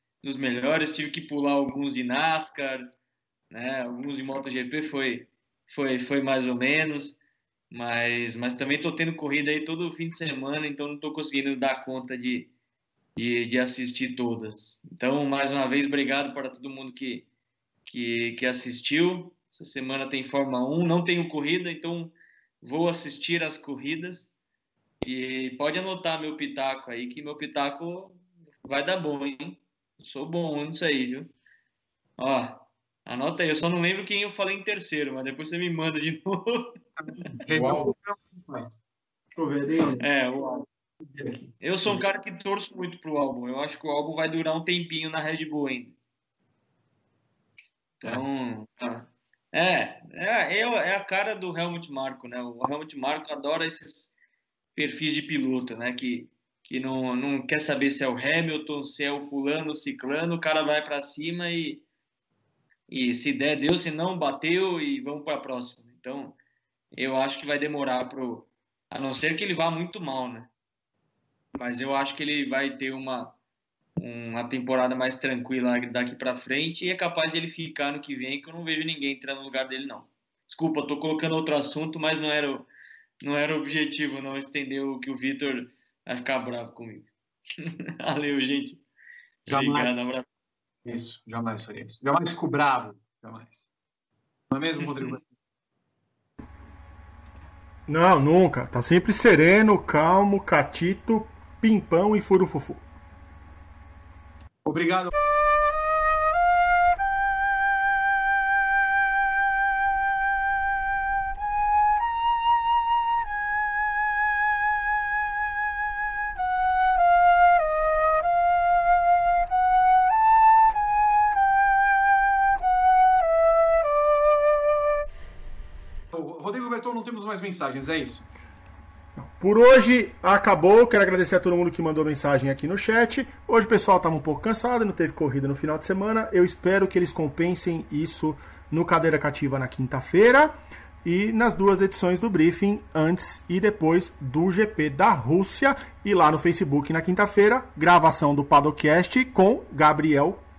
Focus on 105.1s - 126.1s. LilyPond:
\new Staff \with { instrumentName = "flute" } { \time 4/4 \tempo 4 = 96 d''4 dis''4 f''4 g''4~ | g''1~ | g''2 gis''4 ais''4~ | ais''4 gis''2.~ |
gis''2 fis''4 f''4 | dis''4 f''2 fis''4 | a''4 gis''4 g''2 | fis''4 e''4 d''2 | }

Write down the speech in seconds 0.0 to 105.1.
dos melhores. Tive que pular alguns de NASCAR, né? Alguns de MotoGP foi foi foi mais ou menos, mas mas também estou tendo corrida aí todo fim de semana, então não estou conseguindo dar conta de de, de assistir todas. Então, mais uma vez, obrigado para todo mundo que, que, que assistiu. Essa semana tem Fórmula 1, não tenho corrida, então vou assistir as corridas. E pode anotar meu pitaco aí, que meu pitaco vai dar bom, hein? Eu sou bom nisso aí, viu? Ó, anota aí, eu só não lembro quem eu falei em terceiro, mas depois você me manda de novo. Uau. É, o álbum. Eu sou um cara que torço muito pro álbum. Eu acho que o álbum vai durar um tempinho na Red Bull ainda. Então, é, é, é a cara do Helmut Marko, né? O Helmut Marko adora esses perfis de piloto, né? Que, que não, não quer saber se é o Hamilton, se é o fulano, o ciclano, o cara vai para cima e, e se der, deu, se não, bateu e vamos para a próxima. Então, eu acho que vai demorar pro, a não ser que ele vá muito mal, né? Mas eu acho que ele vai ter uma, uma temporada mais tranquila daqui para frente e é capaz de ele ficar no que vem, que eu não vejo ninguém entrando no lugar dele, não. Desculpa, tô colocando outro assunto, mas não era, não era o objetivo, não estender o que o Vitor vai ficar bravo comigo. Valeu, gente. Jamais. Obrigado, abraço. Isso, jamais faria isso. Jamais fico bravo, jamais. Não é mesmo, Rodrigo? Não, nunca. Tá sempre sereno, calmo, catito, pimpão e furufufu. Obrigado.